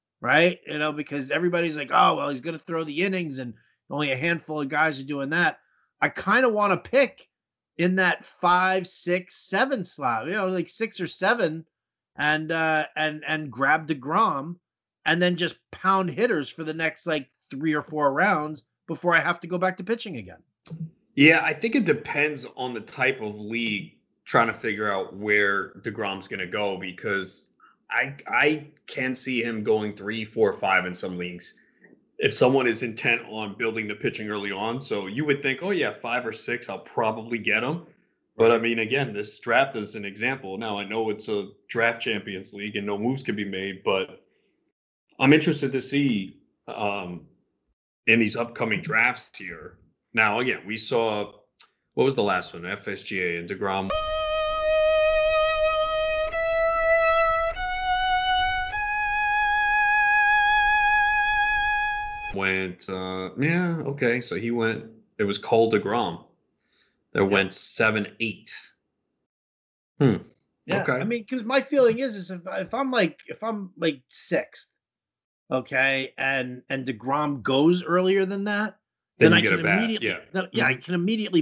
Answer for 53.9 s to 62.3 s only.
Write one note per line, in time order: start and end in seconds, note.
53.90 56.30 D#5
56.32 57.52 E5
57.55 58.72 F#5
58.72 62.32 G#5